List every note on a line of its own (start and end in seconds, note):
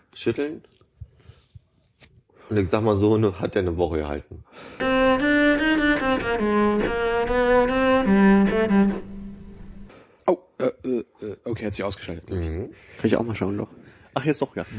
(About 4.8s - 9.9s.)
4.80 5.19 C4
5.19 5.58 D4
5.58 5.78 D#4
5.78 5.99 D4
6.00 6.20 C4
6.20 6.39 A#3
6.39 6.80 G#3
6.86 7.27 A#3
7.27 7.68 B3
7.68 8.05 C4
8.05 8.46 G3
8.50 8.69 A3
8.69 8.89 G3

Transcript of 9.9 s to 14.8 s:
Oh, äh, äh, äh, okay, hat sich ausgeschaltet. glaub ich. Mhm. Kann ich auch mal schauen doch. Ach, jetzt doch, ja.